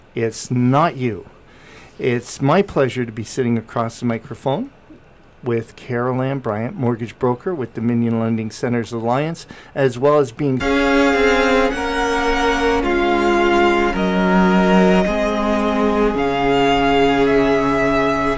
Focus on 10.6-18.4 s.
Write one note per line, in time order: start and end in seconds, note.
10.60 11.13 C#4
10.60 15.05 C#4
10.60 11.73 G#4
10.60 11.70 F5
11.13 11.69 C4
11.70 12.82 A#3
11.70 12.82 A#4
11.70 12.81 F#5
12.82 13.93 G#3
12.82 13.92 F4
12.82 13.95 F5
13.92 15.05 F#3
13.92 15.04 A#4
13.92 16.16 D#5
15.05 16.14 G#3
15.05 16.14 C4
15.05 18.37 G#4
16.14 18.36 C#3
16.14 18.36 C#4
16.14 17.26 F5
17.26 18.37 E5